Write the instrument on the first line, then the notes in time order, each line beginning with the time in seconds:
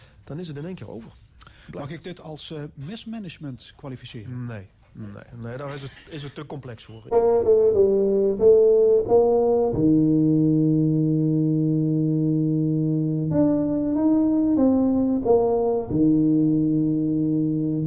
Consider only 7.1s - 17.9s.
tuba
7.11 A#3
7.43 A3
7.73 G3
8.39 A3
9.07 A#3
9.73 D#3
13.30 D4
13.95 D#4
14.56 C4
15.24 A#3
15.90 D#3